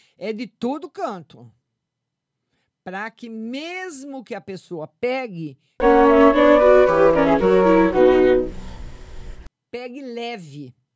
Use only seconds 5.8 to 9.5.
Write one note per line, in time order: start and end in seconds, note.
5.80 6.33 A#3
5.80 6.34 C#4
5.80 6.58 C#5
5.80 6.07 F#5
6.08 6.35 E5
6.33 6.86 B3
6.33 6.61 D4
6.33 6.86 D5
6.58 6.87 F#4
6.58 7.12 B4
6.86 7.39 E3
6.86 7.14 G4
6.86 7.12 C#5
7.14 7.40 C#4
7.14 7.25 A#4
7.14 7.24 D5
7.24 7.39 G#4
7.24 7.37 E5
7.39 7.92 F#3
7.39 7.65 F#4
7.39 7.90 A#4
7.39 7.92 C#5
7.65 7.91 E4
7.90 8.47 B2
7.90 8.47 D#4
7.90 8.43 F#4
7.90 8.45 B4